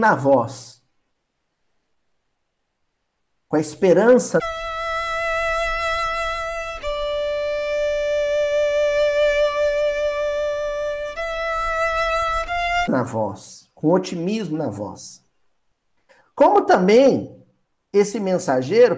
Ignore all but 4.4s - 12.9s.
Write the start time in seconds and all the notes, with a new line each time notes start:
4.40 E5
6.82 D5
11.15 E5
12.47 F5